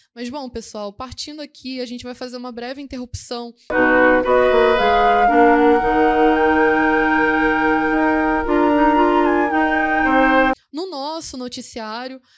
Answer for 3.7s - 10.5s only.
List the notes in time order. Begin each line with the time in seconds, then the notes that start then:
3.70 B2 D#4 F#4 B4
4.22 B3 F#4 B4 D#5
4.51 A#3
4.77 G#3 G#4 F5
5.27 A#3 D4 A#4
5.56 F#5
5.80 D#3 D#4
6.34 G5
7.91 D#4
8.45 D4 F4 A#5
8.74 D#4
8.95 F4
9.25 G#5
9.49 D#4 G5
10.04 C4 C5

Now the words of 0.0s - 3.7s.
Mas bom, pessoal, partindo aqui, a gente vai fazer uma breve interrupção